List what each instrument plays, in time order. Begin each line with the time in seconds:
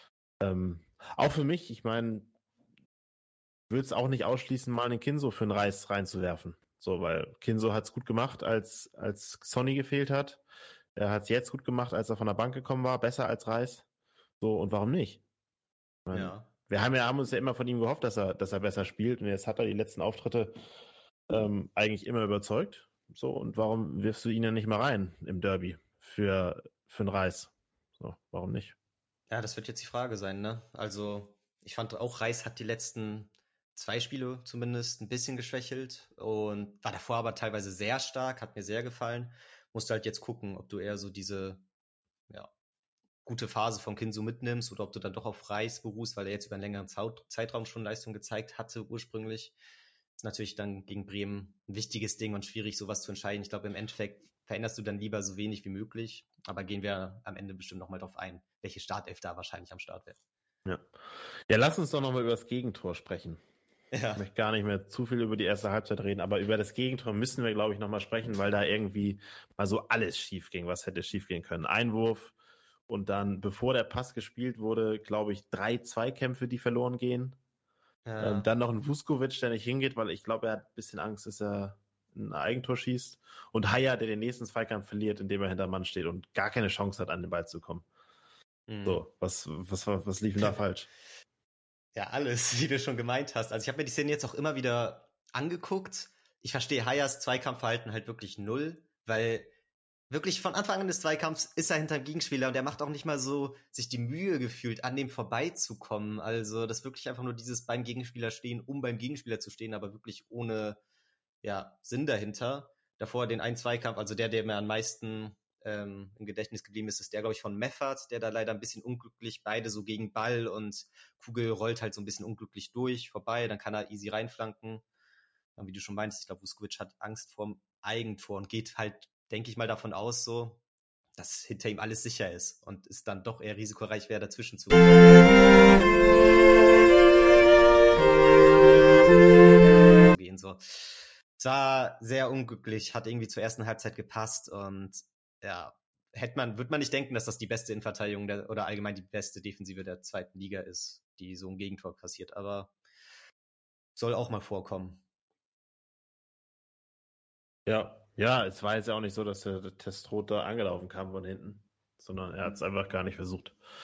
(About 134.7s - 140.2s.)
134.70 cello F3, viola C4, violin A4 F5
135.22 cello G3, violin A#4
135.79 cello A3, viola F4, violin C5
136.87 cello A#3, violin D5
137.43 violin A#4
137.97 cello D#3, viola G4, violin C5
139.06 cello F3, viola F4, violin A4
139.63 viola D#4